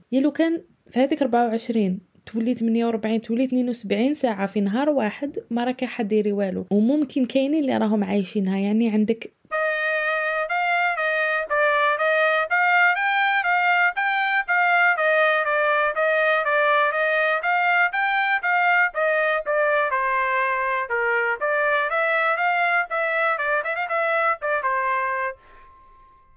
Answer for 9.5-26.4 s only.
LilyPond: \new Staff \with { instrumentName = "trumpet" } { \time 4/4 \tempo 4 = 121 dis''2 f''4 dis''4 | d''4 dis''4 f''4 g''4 | f''4 g''4 f''4 dis''4 | d''4 dis''4 d''4 dis''4 |
f''4 g''4 f''4 dis''4 | d''4 c''2 ais'4 | d''4 e''4 f''4 e''4 | d''8 e''16 f''16 e''4 d''8 c''4. | }